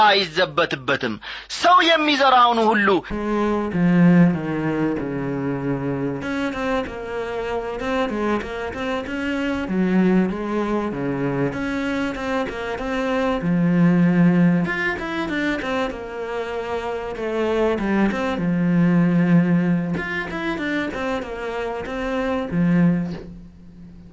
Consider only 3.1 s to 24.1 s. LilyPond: \new Staff \with { instrumentName = "cello" } { \time 4/4 \tempo 4 = 96 gis4 f4 dis4 cis4~ | cis4 cis'8 c'8 ais4. c'8 | gis8 ais8 c'8 cis'4 fis4 gis8~ | gis8 cis4 cis'4 c'8 ais8 c'8~ |
c'8 f2 f'8 e'8 d'8 | c'8 ais2 a4 g8 | c'8 f2~ f8 f'8 e'8 | d'8 c'8 ais4 c'4 f4 | }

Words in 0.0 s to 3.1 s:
አይዘበትበትም። ሰው የሚዘራውን ሁሉ